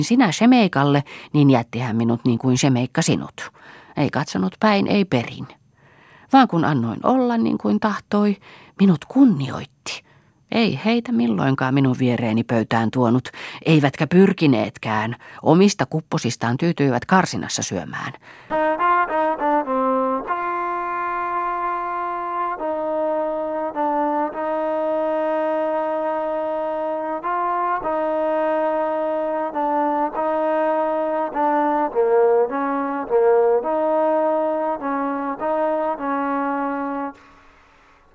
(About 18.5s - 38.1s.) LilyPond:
\new Staff \with { instrumentName = "trombone" } { \time 4/4 \tempo 4 = 103 dis'8 f'8 dis'8 d'8 c'4 f'4~ | f'2. dis'4~ | dis'4 d'4 dis'2~ | dis'2. f'4 |
dis'2. d'4 | dis'2 d'4 ais4 | cis'4 ais4 dis'2 | cis'4 dis'4 cis'2 | }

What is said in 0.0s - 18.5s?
sinä Semeikalle, niin jätti hän minut niin kuin Semeikka sinut. Ei katsonut päin, ei perin. Vaan kun annoin olla niin kuin tahtoi, minut kunnioitti. Ei heitä milloinkaan minun viereeni pöytään tuonut, eivätkä pyrkineetkään. Omista kupposistaan tyytyivät karsinassa syömään.